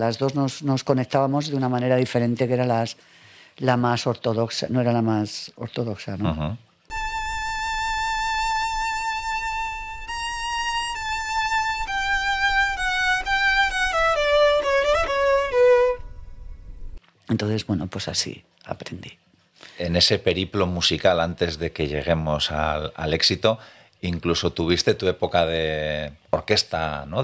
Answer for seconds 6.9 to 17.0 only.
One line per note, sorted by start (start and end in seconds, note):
6.90 10.07 A5
10.07 10.95 A#5
10.95 11.86 A5
11.87 12.76 G5
12.76 13.22 F#5
13.25 13.70 G5
13.70 13.92 F#5
13.92 14.15 E5
14.15 14.61 D5
14.63 14.84 C#5
14.84 14.94 D5
14.94 15.05 E5
15.06 15.51 C#5
15.51 15.97 B4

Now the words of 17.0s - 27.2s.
Entonces, bueno, pues así aprendí. En ese periplo musical, antes de que lleguemos al, al éxito, incluso tuviste tu época de orquesta, ¿no?